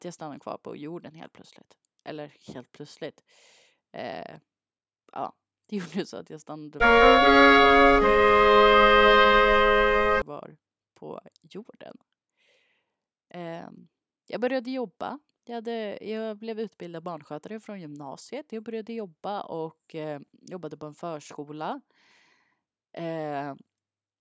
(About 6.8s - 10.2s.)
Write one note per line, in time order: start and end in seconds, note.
6.80 7.00 A#3
6.80 7.18 A#4
6.80 8.01 C#5
6.80 7.99 F5
7.00 7.20 C4
7.21 7.61 C#4
7.21 10.22 G#4
7.62 8.01 C#3
7.99 10.22 G#3
7.99 10.22 C5
7.99 10.21 D#5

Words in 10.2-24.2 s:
kvar på jorden. Eh, jag började jobba. Jag, hade, jag blev utbildad barnskötare från gymnasiet. Jag började jobba och eh, jobbade på en förskola. Eh,